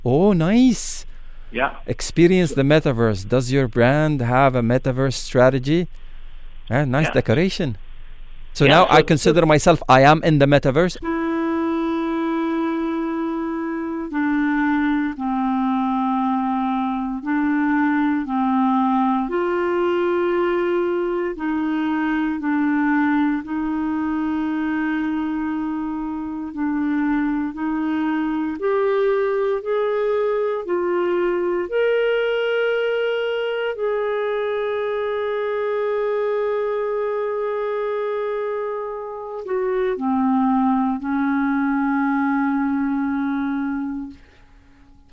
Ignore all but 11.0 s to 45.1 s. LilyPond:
\new Staff \with { instrumentName = "clarinet" } { \time 4/4 \tempo 4 = 58 e'2. d'4 | c'2 d'4 c'4 | f'2 dis'4 d'4 | dis'2. d'4 |
dis'4 g'4 gis'4 f'4 | ais'2 gis'2~ | gis'2.~ gis'8 fis'8 | c'4 cis'2. | }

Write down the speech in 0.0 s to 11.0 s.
Oh, nice. Yeah. Experience the metaverse. Does your brand have a metaverse strategy? Ah, nice Yeah. decoration. So Yeah, now so I consider myself I am in the metaverse.